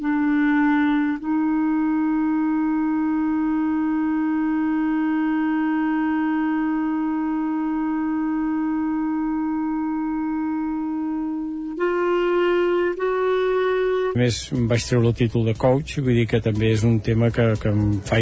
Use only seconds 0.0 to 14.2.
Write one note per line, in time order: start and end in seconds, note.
0.00 1.18 D4
1.19 11.77 D#4
11.77 12.95 F4
12.96 14.14 F#4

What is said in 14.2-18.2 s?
més em vaig treure el títol de coach vull dir que també és un tema que, que em fa